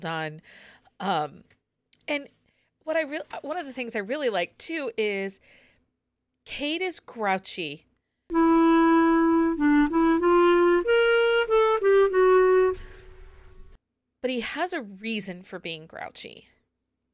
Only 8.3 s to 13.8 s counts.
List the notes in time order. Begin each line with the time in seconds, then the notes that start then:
8.30 E4
9.56 D4
9.90 E4
10.19 F4
10.84 A#4
11.48 A4
11.81 G4
12.09 F#4